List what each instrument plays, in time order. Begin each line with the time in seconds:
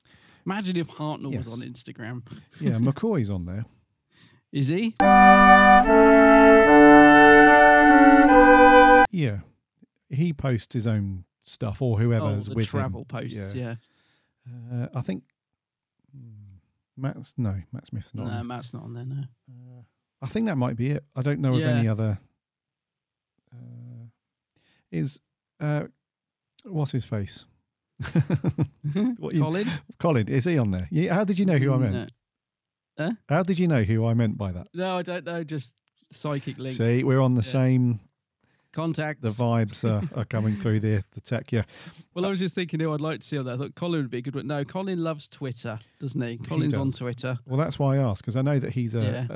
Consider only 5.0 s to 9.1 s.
5.00 bassoon G3, clarinet B3, oboe D5, flute F#5
5.83 bassoon A3, clarinet C#4, oboe A4, flute E5
6.62 bassoon D3, clarinet D4, flute F#5
7.44 bassoon D4
7.87 bassoon C#4
8.27 bassoon B3, oboe B4, flute G5